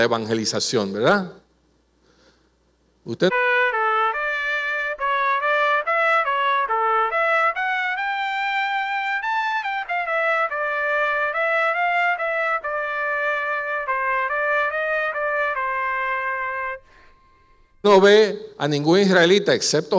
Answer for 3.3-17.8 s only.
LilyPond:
\new Staff \with { instrumentName = "trumpet" } { \time 4/4 \tempo 4 = 142 b'4 a'4 d''2 | cis''4 d''4 e''4 cis''4 | a'4 e''4 fis''4 g''4~ | g''2 a''4 g''8 f''8 |
e''4 d''2 e''4 | f''4 e''4 d''2~ | d''4 c''4 d''4 dis''4 | d''4 c''2. | }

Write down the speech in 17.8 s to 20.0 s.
no ve a ningún israelita, excepto